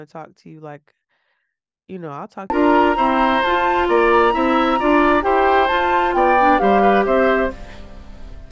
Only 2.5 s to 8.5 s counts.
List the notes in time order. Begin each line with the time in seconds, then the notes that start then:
2.50 D4 F4 A#4 A#5
2.96 C4 E4 C5
3.42 F4 A5
3.88 A#3 D5 A#5
4.31 C4 E4 E5
4.79 D4 F4 D5
5.21 E4 G4 C5 G5
5.67 F4 A5
6.13 B3 D5 G5
6.40 D4
6.58 G3 G4 C5 F5
6.82 B4
7.05 C4 C5 E5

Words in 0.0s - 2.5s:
to talk to you like you know, I'll talk